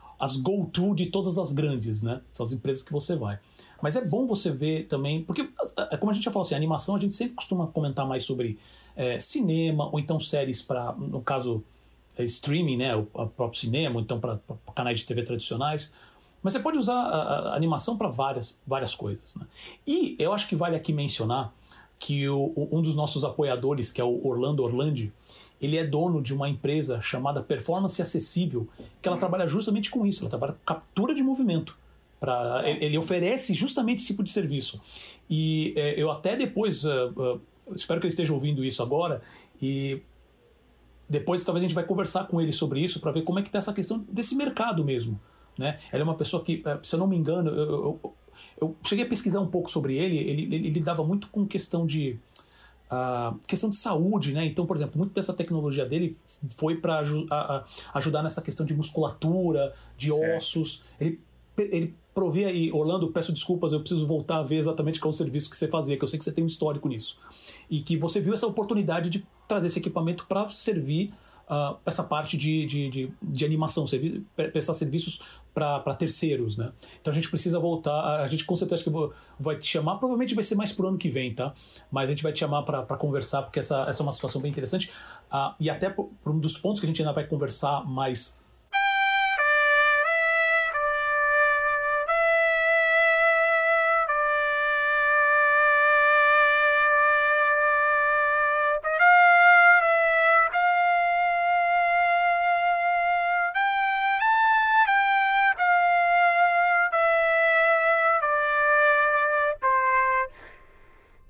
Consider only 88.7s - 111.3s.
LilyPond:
\new Staff \with { instrumentName = "trumpet" } { \time 4/4 \tempo 4 = 89 g''4 d''4 e''4 d''4~ | d''4 e''2. | d''1~ | d''2. dis''16 f''8.~ |
f''8 e''4 f''2~ f''8~ | f''2 g''4 a''4 | g''4 f''2 e''4~ | e''4 d''2 c''4 | }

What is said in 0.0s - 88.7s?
as go-to de todas as grandes, né? São as empresas que você vai. Mas é bom você ver também, porque é como a gente já falou assim, animação a gente sempre costuma comentar mais sobre é, cinema ou então séries para, no caso, é, streaming, né? O, o próprio cinema, ou então para canais de TV tradicionais. Mas você pode usar a, a animação para várias, várias coisas. Né? E eu acho que vale aqui mencionar que o, um dos nossos apoiadores, que é o Orlando Orlandi, ele é dono de uma empresa chamada Performance Acessível, que ela trabalha justamente com isso, ela trabalha com captura de movimento. Pra, ele oferece justamente esse tipo de serviço. E é, eu até depois, uh, uh, espero que ele esteja ouvindo isso agora, e depois talvez a gente vai conversar com ele sobre isso para ver como é que está essa questão desse mercado mesmo. Né? Ela é uma pessoa que, se eu não me engano, eu, eu, eu cheguei a pesquisar um pouco sobre ele, ele, ele, lidava muito com questão de. Uh, questão de saúde, né? Então, por exemplo, muito dessa tecnologia dele foi para ajudar nessa questão de musculatura, de certo. ossos. Ele, ele provia e Orlando, peço desculpas, eu preciso voltar a ver exatamente qual é o serviço que você fazia, que eu sei que você tem um histórico nisso. E que você viu essa oportunidade de trazer esse equipamento para servir uh, essa parte de, de, de, de animação, servi prestar serviços para terceiros, né? Então a gente precisa voltar, a gente com certeza que vai te chamar, provavelmente vai ser mais pro ano que vem, tá? Mas a gente vai te chamar para conversar, porque essa, essa é uma situação bem interessante. Uh, e até por, por um dos pontos que a gente ainda vai conversar mais